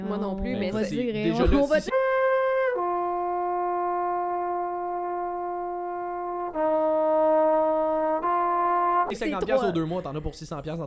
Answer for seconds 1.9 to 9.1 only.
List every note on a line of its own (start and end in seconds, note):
1.90 2.75 C5
2.75 6.53 F4
6.53 8.21 D#4
8.21 9.06 F4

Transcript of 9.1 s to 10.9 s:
dire c'est que 50$ c'est piastres aux deux mois, t'en as pour 600$ piastres dans